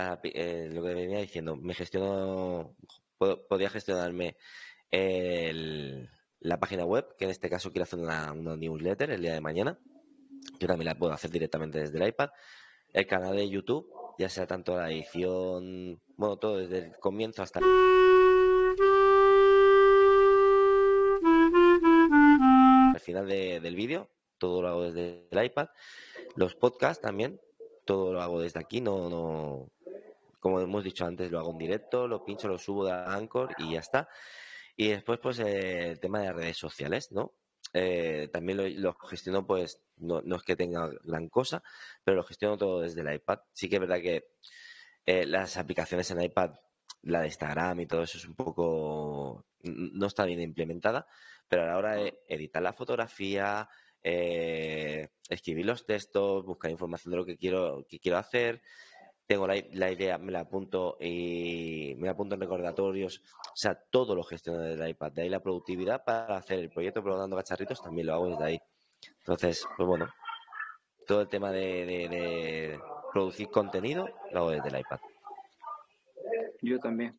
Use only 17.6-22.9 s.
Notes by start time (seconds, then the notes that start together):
17.60 F#4
18.77 G4
21.21 E4
21.50 F4
21.80 E4
22.08 D4
22.37 C4